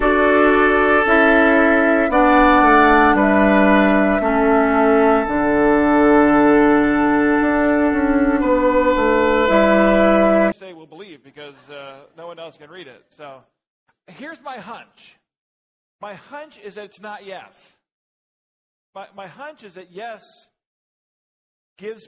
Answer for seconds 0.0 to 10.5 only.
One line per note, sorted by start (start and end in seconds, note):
0.00 1.04 D4
0.00 1.02 F#4
0.00 2.10 A4
0.00 1.05 D5
1.05 2.09 C#4
1.05 2.10 E4
1.05 2.11 E5
2.09 2.61 B3
2.09 4.20 D4
2.09 3.16 D5
2.09 3.16 F#5
2.62 3.14 A3
3.14 4.19 G3
3.14 4.21 B4
3.20 5.25 E5
4.20 5.25 A3
4.20 5.26 C#4
4.20 8.40 A4
5.25 7.38 D3
5.25 9.47 D4
5.25 9.46 F#5
7.40 7.93 D4
7.93 8.41 C#4
8.40 8.94 B3
8.40 10.51 B4
8.96 9.48 A3
9.46 10.52 G3
9.46 10.52 E4
9.46 10.52 E5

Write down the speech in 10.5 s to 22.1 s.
say, we'll believe because uh, no one else can read it. So, here's my hunch. My hunch is that it's not yes. My, my hunch is that yes gives